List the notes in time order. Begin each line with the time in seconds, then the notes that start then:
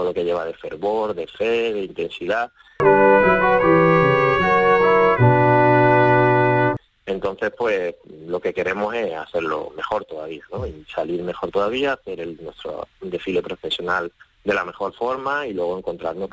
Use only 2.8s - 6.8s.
2.80 G3 D4 B4
3.22 F#3 E4
3.41 F#4
3.59 E3 G4 C#5
4.01 C#3
4.38 F#3 F#4 A#4
4.82 E4
5.16 B2 D4 F#4 B4